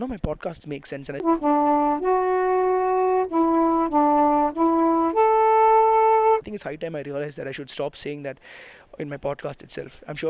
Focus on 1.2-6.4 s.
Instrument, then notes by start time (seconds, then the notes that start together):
saxophone
1.20 E4
1.38 D4
1.99 F#4
3.27 E4
3.88 D4
4.52 E4
5.13 A4